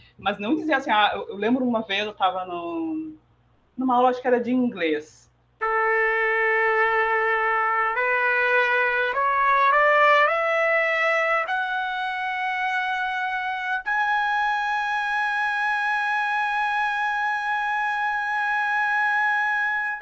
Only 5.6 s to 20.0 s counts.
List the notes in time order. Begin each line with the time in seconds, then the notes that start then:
5.61 A4
7.95 B4
9.13 C#5
9.72 D5
10.27 E5
11.47 F#5
13.84 G#5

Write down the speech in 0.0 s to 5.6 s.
Mas não dizer assim, ah, eu, eu lembro uma vez, eu estava no numa aula, acho que era de inglês.